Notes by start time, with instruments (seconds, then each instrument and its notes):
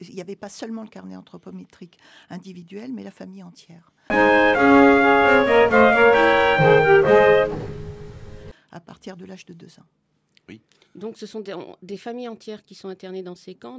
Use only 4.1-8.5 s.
4.10 double bass G#3, saxophone D#4, clarinet C5, trumpet G#5
4.54 double bass C#4, saxophone C#4, clarinet G#4, trumpet F5
5.00 saxophone G#4, clarinet C#5
5.24 double bass C4
5.46 double bass A#3, saxophone A#4, trumpet D#5
5.69 double bass A3, saxophone C5, clarinet D#5, trumpet F5
5.91 double bass A#3, saxophone A#4, clarinet C#5
6.13 double bass E4, trumpet G5
6.58 double bass D#3, saxophone G#4, clarinet C5
6.83 saxophone G4, clarinet A#4
7.03 double bass G#3, saxophone G#4, clarinet C5, trumpet D#5